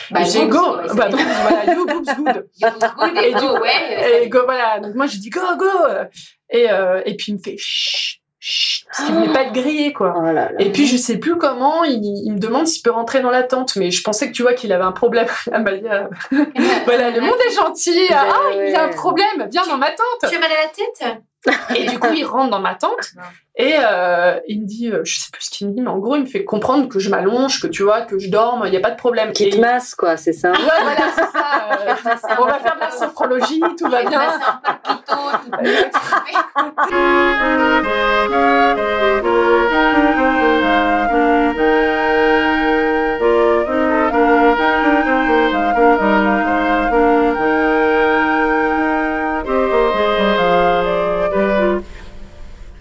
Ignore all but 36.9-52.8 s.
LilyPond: <<
  \new Staff \with { instrumentName = "flute" } { \time 4/4 \tempo 4 = 129 cis''4 dis''2 f''4 | dis''4 cis''4 g''2 | f''2 g''2~ | g''4. d''4 dis''4 f''8~ |
f''8 g''2 f''4 dis''8 | f''2~ f''8 g''4.~ | g''2. dis''4~ | dis''4 f''4 d''2 | }
  \new Staff \with { instrumentName = "oboe" } { \time 4/4 gis'4. ais'8 c''4 cis''4 | c''4 ais'2 c''4~ | c''4 ais'2.~ | ais'2. a'8 ais'8~ |
ais'4. c''4. ais'4~ | ais'8 c''4 ais'2~ ais'8~ | ais'2. c''4~ | c''2. b'4 | }
  \new Staff \with { instrumentName = "clarinet" } { \time 4/4 f'4 dis'4 gis'2~ | gis'8 g'8 f'4 dis'2~ | dis'4 d'4 dis'2~ | dis'4. f'4 dis'4 d'8~ |
d'8 dis'2~ dis'8 d'8 dis'8~ | dis'4. d'4 dis'4.~ | dis'2. g'4 | gis'2. g'8 f'8 | }
  \new Staff \with { instrumentName = "bassoon" } { \time 4/4 cis'4 c'4 gis4 cis'4 | gis4 ais4 dis'8 d'8 c'8 ais8 | gis4 ais4 dis2~ | dis4. ais4 c'4 ais8~ |
ais8 dis'8 d'8 c'8 ais8 gis8 ais8 g8~ | g8 gis4 ais4 dis4.~ | dis4. dis'4. c'8 ais8 | gis8 g8 f2 g4 | }
>>